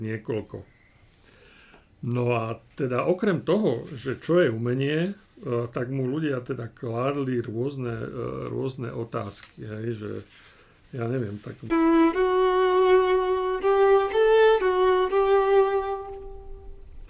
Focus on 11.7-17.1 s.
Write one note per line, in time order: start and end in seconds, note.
11.70 12.14 E4
12.14 13.61 F#4
13.61 14.10 G4
14.12 14.61 A4
14.61 15.10 F#4
15.10 16.08 G4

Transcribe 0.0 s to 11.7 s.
niekoľko. No a teda okrem toho, že čo je umenie, e, tak mu ľudia teda kládli rôzne, e, rôzne otázky. Hej, že ja neviem, tak